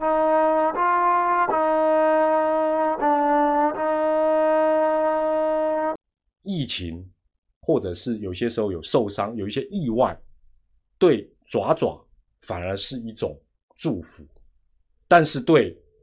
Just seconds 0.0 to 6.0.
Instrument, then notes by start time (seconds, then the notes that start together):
trombone
0.00 D#4
0.74 F4
1.50 D#4
3.00 D4
3.75 D#4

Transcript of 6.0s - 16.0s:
疫情或者是有些时候有受伤，有一些意外，对爪爪反而是一种祝福，但是对